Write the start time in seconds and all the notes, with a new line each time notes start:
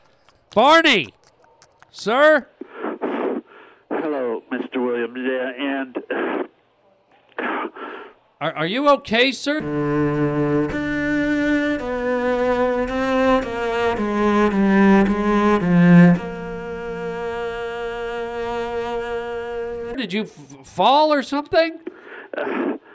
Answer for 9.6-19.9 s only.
9.60 D3
10.71 D4
11.79 B3
12.88 C4
13.42 A#3
13.97 G#3
14.51 G3
15.07 G#3
15.60 F3
16.16 A#3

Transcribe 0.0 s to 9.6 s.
Barney, sir. Hello, Mr. Williams, yeah, and Are, are you okay, sir?